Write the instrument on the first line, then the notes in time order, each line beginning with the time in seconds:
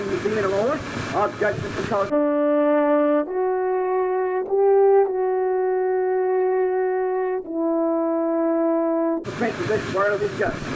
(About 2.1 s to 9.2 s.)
horn
2.10 D4
3.26 F#4
4.48 G4
5.06 F#4
7.44 E4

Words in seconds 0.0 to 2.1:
and you see me no more, of judgment because